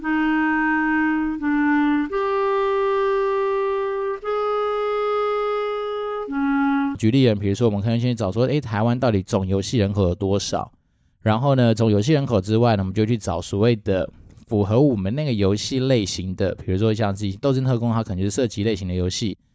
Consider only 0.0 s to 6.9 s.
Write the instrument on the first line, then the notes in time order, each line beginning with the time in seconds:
clarinet
0.00 D#4
1.38 D4
2.09 G4
4.22 G#4
6.28 C#4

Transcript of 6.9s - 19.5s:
举例人，比如说我们可能先找说，诶，台湾到底总游戏人口有多少？然后呢，总游戏人口之外呢，我们就去找所谓的符合我们那个游戏类型的，比如说像自己《斗争特工》，它可能就是射击类型的游戏，